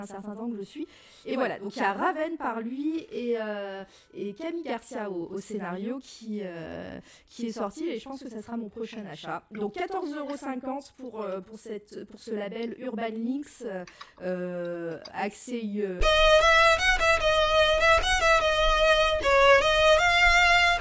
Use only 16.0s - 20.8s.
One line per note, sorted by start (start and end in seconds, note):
16.02 16.40 D#5
16.40 16.78 E5
16.78 16.98 F#5
16.99 17.19 E5
17.20 17.80 D#5
17.80 18.00 E5
18.02 18.20 F#5
18.20 18.40 E5
18.40 19.20 D#5
19.23 19.61 C#5
19.61 19.98 D#5
19.98 20.78 F5